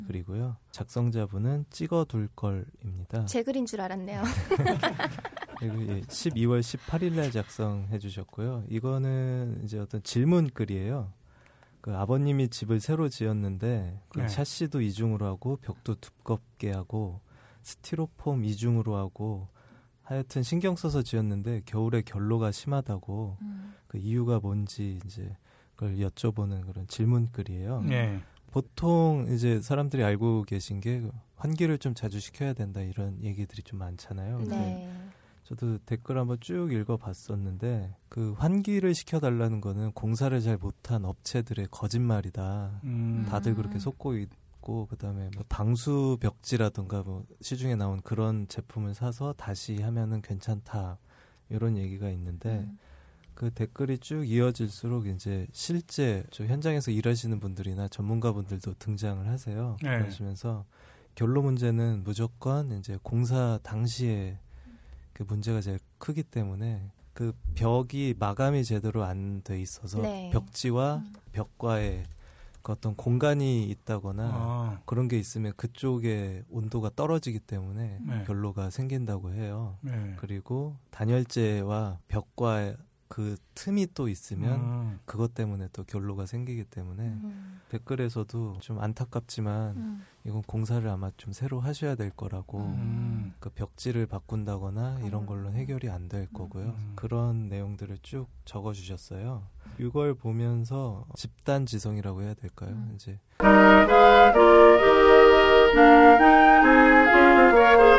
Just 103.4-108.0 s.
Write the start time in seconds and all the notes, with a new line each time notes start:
103.40 G3 D#4 A#4 D#5
103.85 G#3 G#4 B4 F5
104.32 A#3 F4 A#4 D5
104.77 G4 D#5
104.84 D#3
105.72 A#3 D4 F5
106.18 D#4 G5
106.61 C4 G#4 G#5
107.05 F4 F5
107.13 C#4
107.35 C4
107.50 A#3 A#4 C#5
107.77 G#4 C5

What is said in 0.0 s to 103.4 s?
글이고요. 작성자분은 찍어둘 걸입니다. 제 글인 줄 알았네요. 그리고 예, 12월 18일 날 작성해 주셨고요. 이거는 이제 어떤 질문 글이에요. 그 아버님이 집을 새로 지었는데 그 네. 샤시도 이중으로 하고 벽도 두껍게 하고 스티로폼 이중으로 하고 하여튼 신경 써서 지었는데 겨울에 결로가 심하다고 음. 그 이유가 뭔지 이제 그걸 여쭤보는 그런 질문 글이에요. 네. 보통 이제 사람들이 알고 계신 게 환기를 좀 자주 시켜야 된다 이런 얘기들이 좀 많잖아요. 네. 저도 댓글 한번 쭉 읽어봤었는데 그 환기를 시켜달라는 거는 공사를 잘 못한 업체들의 거짓말이다. 음. 다들 그렇게 속고 있고 그다음에 뭐 방수 벽지라든가 뭐 시중에 나온 그런 제품을 사서 다시 하면은 괜찮다 이런 얘기가 있는데 음. 그 댓글이 쭉 이어질수록 이제 실제 저 현장에서 일하시는 분들이나 전문가분들도 등장을 하세요. 네. 그러시면서 결로 문제는 무조건 이제 공사 당시에 그 문제가 제일 크기 때문에 그 벽이 마감이 제대로 안돼 있어서 네. 벽지와 음. 벽과의 그 어떤 공간이 있다거나 아, 그런 게 있으면 그쪽에 온도가 떨어지기 때문에 네. 결로가 생긴다고 해요. 네. 그리고 단열재와 벽과 그 틈이 또 있으면 음. 그것 때문에 또 결로가 생기기 때문에 음. 댓글에서도 좀 안타깝지만 음. 이건 공사를 아마 좀 새로 하셔야 될 거라고 음. 그 벽지를 바꾼다거나 이런 걸로 해결이 안될 거고요. 음. 그런 내용들을 쭉 적어 주셨어요. 이걸 보면서 집단 지성이라고 해야 될까요? 음. 이제